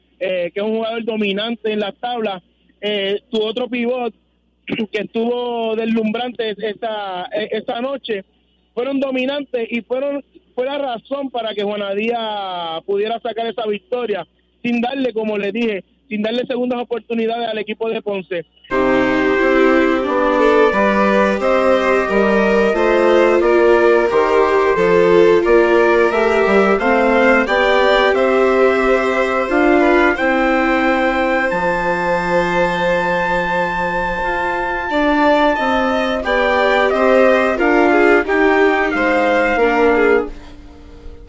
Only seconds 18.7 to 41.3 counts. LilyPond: <<
  \new Staff \with { instrumentName = "trumpet" } { \time 4/4 \tempo 4 = 89 c''2 d''2 | dis''2. d''4 | c''2 d''4 e''4 | f''4 g''4 e''2 |
f''4 g''2 a''4~ | a''1~ | a''2 g''4 dis''4 | f''4 g''4 f''2 | }
  \new Staff \with { instrumentName = "violin" } { \time 4/4 g'2~ g'8 a'8 b'4 | c''4 ais'4 c''4 ais'4~ | ais'4 a'4 ais'2 | c''4 d''4 c''2~ |
c''8 b'8 c''2.~ | c''1 | d''4 dis''4 d''4 c''4 | ais'8 gis'8 g'4 c''4 ais'8 gis'8 | }
  \new Staff \with { instrumentName = "viola" } { \time 4/4 dis'4 e'4 d'4 g'4~ | g'2 f'2 | g'4 f'2 g'4 | c'4 g'2. |
f'4 e'2 f'4~ | f'1~ | f'2 g'2 | f'4 dis'2 d'4 | }
  \new Staff \with { instrumentName = "bassoon" } { \time 4/4 c4 c'4 b4 g4 | c'4 g4 a4 ais4 | dis4 f4 ais4 a8 g8 | a4 b4 c'2 |
d'4 c'2 f4~ | f2. f'4 | d'4 c'4 b4 c'4 | d'4 dis'4 gis4 ais4 | }
>>